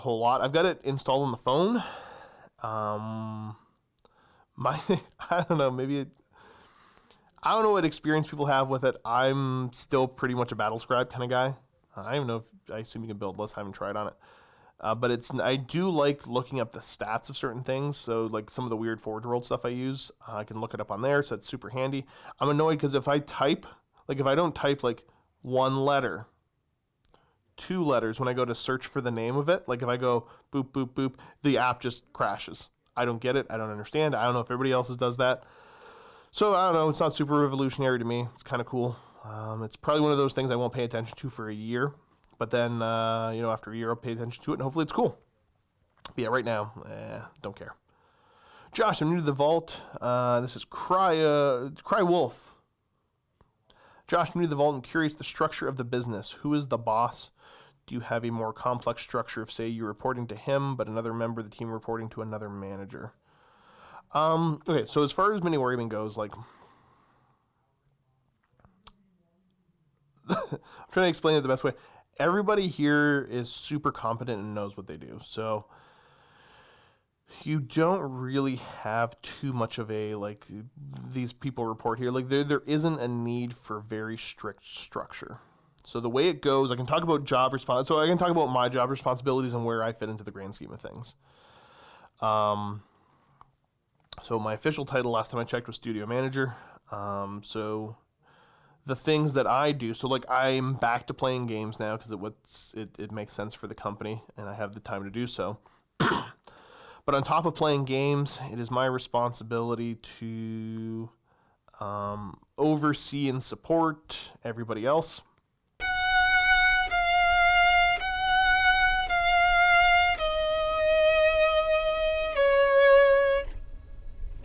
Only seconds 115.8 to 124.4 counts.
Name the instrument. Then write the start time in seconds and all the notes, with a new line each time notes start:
violin
115.80 F#5
116.90 F5
118.00 F#5
119.08 F5
120.17 D#5
122.35 C#5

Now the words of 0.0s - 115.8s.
whole lot. I've got it installed on the phone. Um, my I don't know, maybe it, I don't know what experience people have with it. I'm still pretty much a BattleScribe kind of guy. I don't know if I assume you can build less. I haven't tried on it. Uh, but it's I do like looking up the stats of certain things. So like some of the weird Forge World stuff I use, uh, I can look it up on there. So that's super handy. I'm annoyed because if I type, like if I don't type like one letter, two letters when I go to search for the name of it, like if I go boop boop boop, the app just crashes. I don't get it. I don't understand. I don't know if everybody else does that. So I don't know. It's not super revolutionary to me. It's kind of cool. Um, it's probably one of those things I won't pay attention to for a year, but then uh, you know after a year I'll pay attention to it and hopefully it's cool. But yeah, right now, eh, don't care. Josh, I'm new to the vault. Uh, this is Cry uh, Cry Wolf. Josh, I'm new to the vault and curious the structure of the business. Who is the boss? Do you have a more complex structure of, say, you're reporting to him, but another member of the team reporting to another manager? Um, okay, so as far as mini wargaming goes, like, I'm trying to explain it the best way. Everybody here is super competent and knows what they do. So you don't really have too much of a like these people report here. Like there there isn't a need for very strict structure. So the way it goes, I can talk about job response. So I can talk about my job responsibilities and where I fit into the grand scheme of things. Um, so my official title last time I checked was studio manager. Um, so the things that I do. So like I'm back to playing games now because it it, it makes sense for the company and I have the time to do so. but on top of playing games, it is my responsibility to um, oversee and support everybody else